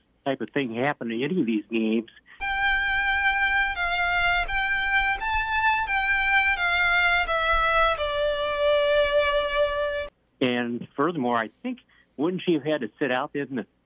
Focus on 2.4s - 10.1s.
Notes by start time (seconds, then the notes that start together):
2.40 G5
3.75 F5
4.47 G5
5.20 A5
5.87 G5
6.56 F5
7.27 E5
7.97 D5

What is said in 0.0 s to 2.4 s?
type of thing happen in any of these games.